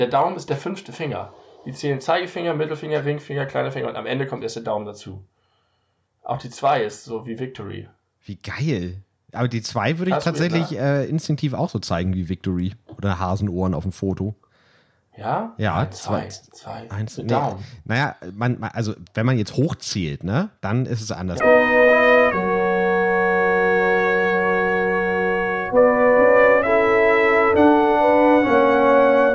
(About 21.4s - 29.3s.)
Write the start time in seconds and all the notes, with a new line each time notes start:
21.40 B3 D#4 B4 D#5
21.89 E4
22.31 F#3 F#4 A#4 C#5
25.71 B3 B4 D5
26.18 C#4
26.63 E4 A4 E5
27.54 D4 F#5
28.00 B4
28.41 A#3 C#4 C#5